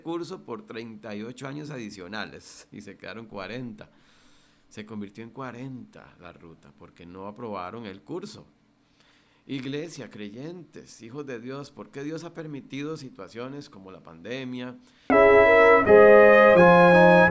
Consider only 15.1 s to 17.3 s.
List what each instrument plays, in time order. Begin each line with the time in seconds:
15.10 tuba C#4, trombone E4, horn G#4, trumpet E5
15.45 horn A#4
15.85 tuba G#3, trombone G#4, horn C5, trumpet D#5
16.54 tuba F3, trombone F4, trumpet G#5
16.92 trombone D#4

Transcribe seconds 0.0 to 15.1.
curso por 38 años adicionales y se quedaron 40. Se convirtió en 40 la ruta porque no aprobaron el curso. Iglesia, creyentes, hijos de Dios, ¿por qué Dios ha permitido situaciones como la pandemia